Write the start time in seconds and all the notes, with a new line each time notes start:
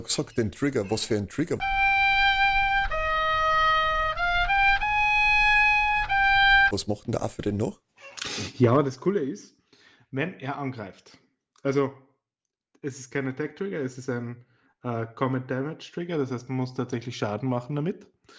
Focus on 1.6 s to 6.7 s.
1.60 G5
2.90 D#5
4.15 F5
4.47 G5
4.80 G#5
6.09 G5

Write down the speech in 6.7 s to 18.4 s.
Was macht denn der Affe denn noch? Ja, das Coole ist, wenn er angreift. Also es ist kein Attack Trigger, es ist ein äh, Comet Damage Trigger, das heißt, man muss tatsächlich Schaden machen damit.